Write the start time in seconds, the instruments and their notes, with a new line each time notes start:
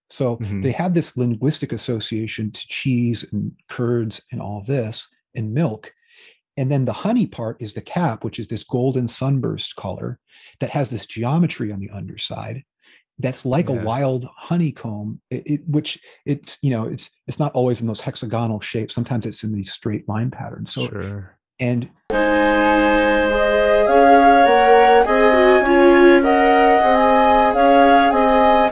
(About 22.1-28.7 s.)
22.10 bassoon G#3, viola D#4, clarinet C5, flute G#5
23.30 viola G#4, flute D#5
23.87 bassoon C#4, clarinet C#5, flute F5
24.45 bassoon A#3, viola A#4, flute F#5
25.03 bassoon C4, viola G#4, clarinet D#5, flute G#5
25.33 viola F#4
25.60 bassoon C#4, clarinet C#5
25.66 viola F4
26.22 viola A#4, clarinet D#5, flute F#5
26.80 bassoon C4, viola G#4
26.94 flute G#5
27.53 bassoon C#4, clarinet C#5, flute F5
28.10 bassoon C4, clarinet D#5, flute G#5